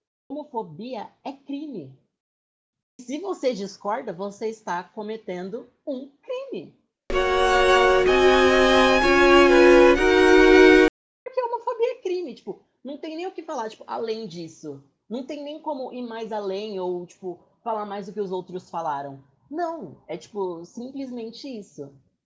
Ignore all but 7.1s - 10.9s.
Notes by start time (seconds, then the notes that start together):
7.10 A#3 F#4 C#5 F#5
8.05 C4 D#5 G#5
9.01 C#4 F4 C#5
9.49 B4
9.94 D#4 F#4 A#4 F#5